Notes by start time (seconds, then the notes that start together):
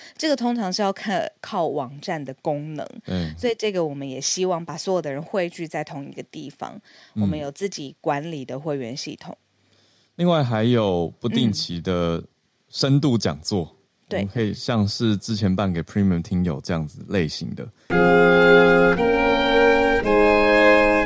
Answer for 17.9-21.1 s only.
17.90 F3 C4 G#4 F5
18.95 A#3 C#4 A#4 G5
20.02 G#3 D#4 C5 G#5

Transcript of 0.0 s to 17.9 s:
这个通常是要看靠网站的功能。嗯，所以这个我们也希望把所有的人汇聚在同一个地方。我们有自己管理的会员系统。另外还有不定期的深度讲座，嗯、对，我们可以像是之前办给 Premium 听友这样子类型的。